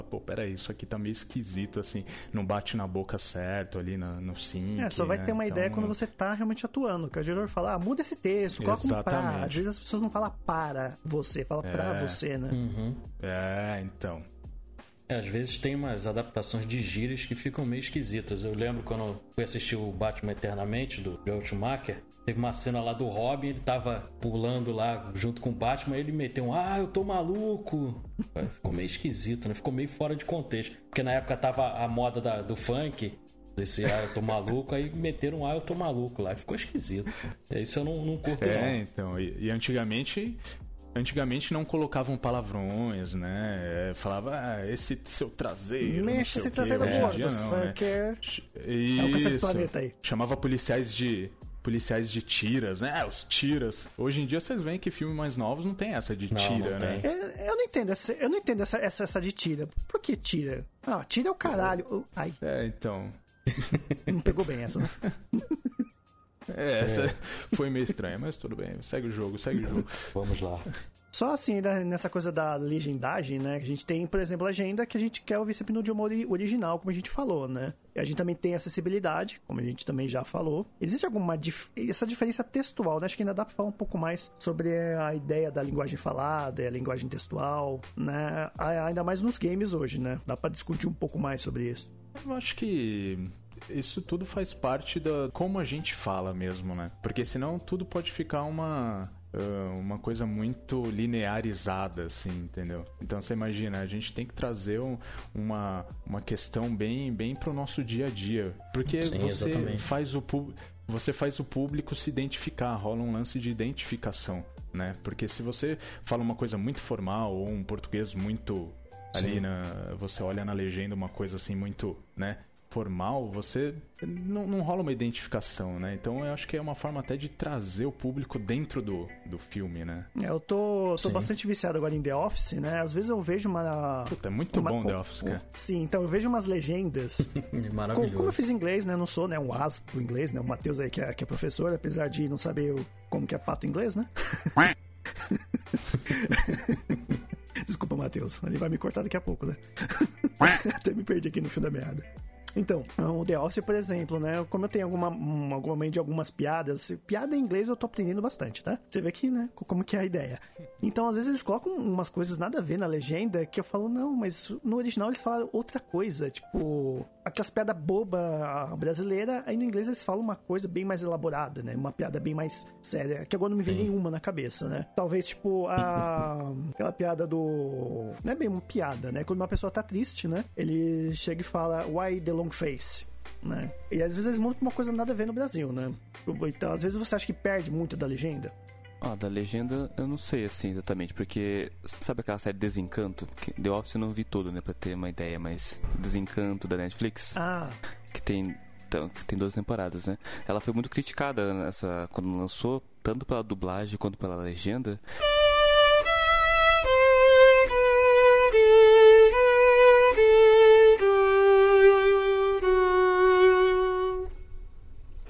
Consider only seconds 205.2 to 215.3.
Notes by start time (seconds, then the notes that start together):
205.20 D5
206.04 E5
206.84 C5
207.69 B4
208.51 A4
209.31 B4
210.15 A4
210.99 G4
212.61 F#4